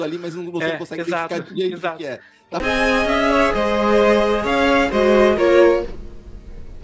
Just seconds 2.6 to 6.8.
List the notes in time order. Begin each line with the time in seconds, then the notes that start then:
2.60 C4 G#4 D#5 G#5
3.05 C#4 E5
3.30 C#5
3.53 G#3 C5 D#5
4.42 C#4 C#5 F5
4.90 G#3 F#4 C5 D#5
5.35 A#3 F4 A#4 C#5